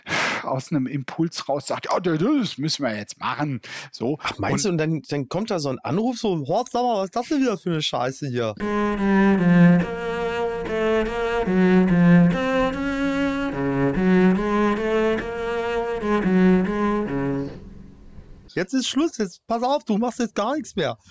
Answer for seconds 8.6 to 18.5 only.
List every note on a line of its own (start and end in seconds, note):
8.60 8.98 G#3
8.98 9.38 G3
9.38 9.80 F3
9.82 10.65 A#3
10.67 11.06 A3
11.06 11.46 A#3
11.46 11.87 F#3
11.90 12.31 F3
12.33 12.73 C4
12.73 13.52 C#4
13.52 13.94 C#3
13.95 14.36 F#3
14.36 14.77 G#3
14.77 15.18 A3
15.19 16.01 A#3
16.01 16.22 G#3
16.23 16.65 F#3
16.65 17.06 G#3
17.06 17.47 C#3